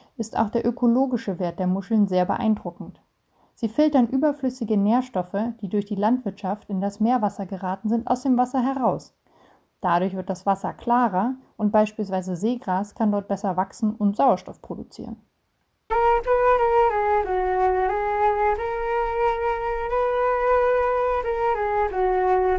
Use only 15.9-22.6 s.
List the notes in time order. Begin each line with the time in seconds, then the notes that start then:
15.90 A#4
16.25 B4
16.58 A#4
16.89 G#4
17.24 F#4
17.88 G#4
18.57 A#4
19.89 B4
21.23 A#4
21.55 G#4
21.91 F#4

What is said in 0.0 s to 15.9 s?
ist auch der ökologische Wert der Muscheln sehr beeindruckend. Sie filtern überflüssige Nährstoffe, die durch die Landwirtschaft in das Meerwasser geraten sind, aus dem Wasser heraus. Dadurch wird das Wasser klarer und beispielsweise Seegras kann dort besser wachsen und Sauerstoff produzieren.